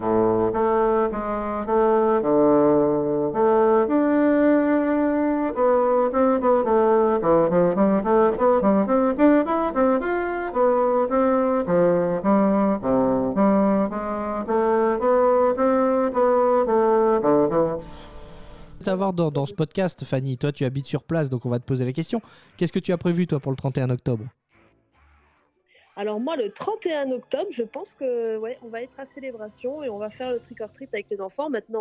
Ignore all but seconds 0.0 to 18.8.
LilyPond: \new Staff \with { instrumentName = "bassoon" } { \time 4/4 \tempo 4 = 108 a,4 a4 gis4 a4 | d2 a4 d'4~ | d'2 b4 c'8 b8 | a4 e8 f8 g8 a8 b8 g8 |
c'8 d'8 e'8 c'8 f'4 b4 | c'4 f4 g4 c4 | g4 gis4 a4 b4 | c'4 b4 a4 d8 e8 | }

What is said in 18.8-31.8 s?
t'avoir dans, dans, ce podcast, Fanny. Toi, tu habites sur place, donc on va te poser la question. Qu'est-ce que tu as prévu, toi, pour le 31 octobre? Alors moi, le 31 octobre, je pense que ouais, on va être à célébration et on va faire le trick or treat avec les enfants. Maintenant,